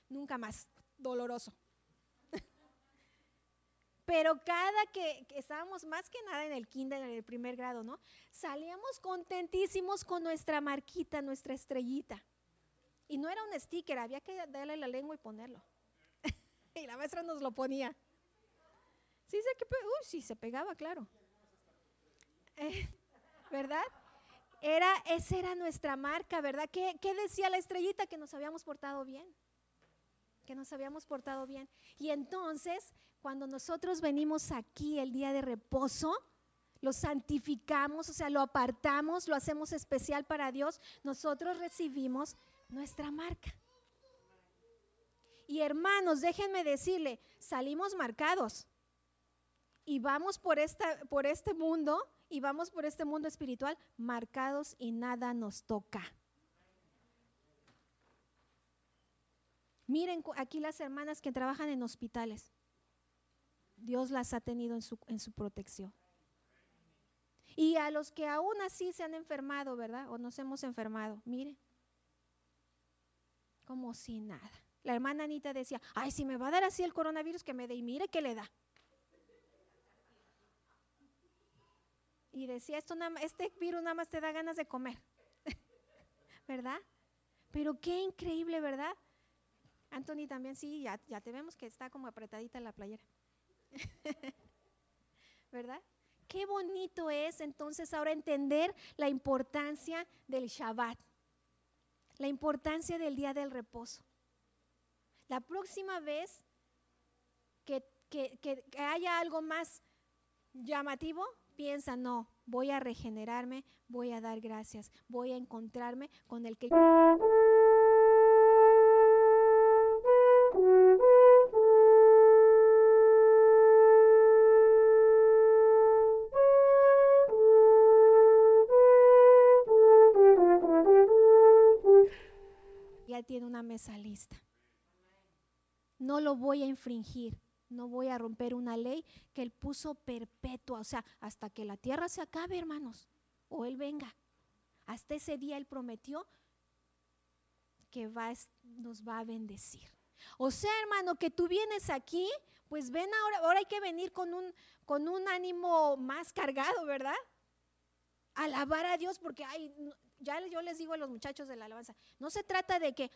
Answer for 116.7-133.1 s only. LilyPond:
\new Staff \with { instrumentName = "horn" } { \time 4/4 \tempo 4 = 125 e'4 a'2.~ | a'2. b'4 | fis'4 b'4 a'2~ | a'1~ |
a'1 | cis''2 a'2~ | a'4 b'2 a'4 | g'8 f'8 e'8 g'8 a'4. g'8 | }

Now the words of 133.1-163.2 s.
ya tiene una mesa lista no lo voy a infringir, no voy a romper una ley que él puso perpetua, o sea, hasta que la tierra se acabe, hermanos, o él venga. Hasta ese día él prometió que va, nos va a bendecir. O sea, hermano, que tú vienes aquí, pues ven ahora, ahora hay que venir con un, con un ánimo más cargado, ¿verdad? Alabar a Dios porque hay, ya yo les digo a los muchachos de la alabanza, no se trata de que,